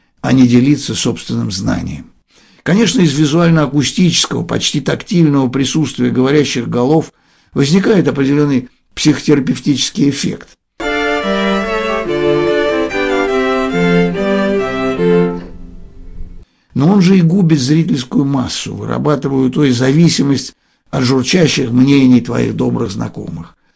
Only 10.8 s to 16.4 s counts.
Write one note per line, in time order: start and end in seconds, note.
10.80 11.23 D4
10.80 11.22 A4
10.80 11.64 D5
10.80 11.22 F5
11.22 11.64 G3
11.22 11.61 A#4
11.22 12.05 E5
11.61 12.06 A3
11.61 11.82 A4
11.61 12.06 C#5
11.88 12.04 G4
12.04 12.47 D3
12.04 12.66 F4
12.04 12.90 A4
12.04 12.89 D5
12.48 12.69 D4
12.69 12.90 C4
12.69 12.91 E4
12.89 13.29 B3
12.89 13.28 D4
12.89 13.72 G4
12.89 13.09 G5
13.09 13.28 F5
13.28 14.12 C4
13.28 13.71 C4
13.28 13.69 E5
13.69 14.14 F3
13.69 14.12 A4
13.69 14.11 F5
14.12 14.59 G3
14.12 14.57 B3
14.12 14.95 G4
14.12 14.57 D5
14.59 14.97 C3
14.59 15.43 C4
14.59 14.96 E5
14.96 15.38 F3
14.96 15.38 F4
14.96 15.38 A4